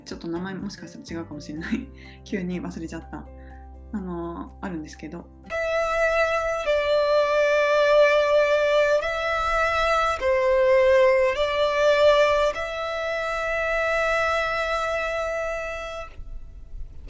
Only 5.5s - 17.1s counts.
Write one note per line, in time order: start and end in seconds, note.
5.50 6.66 E5
6.66 9.01 D5
9.01 10.18 E5
10.20 11.35 C5
11.35 12.53 D5
12.54 16.07 E5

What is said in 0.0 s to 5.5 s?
ちょっと名前もしかしたら違うかもしれない。急に忘れちゃった。あのあるんですけど。